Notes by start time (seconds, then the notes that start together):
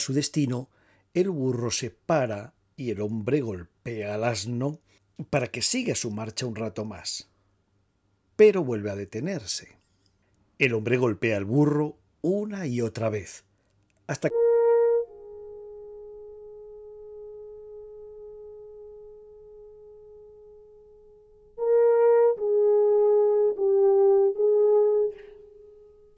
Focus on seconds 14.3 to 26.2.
14.30 A#4
15.07 G#4
21.57 A#4
22.37 G#4
23.56 G4
24.35 G#4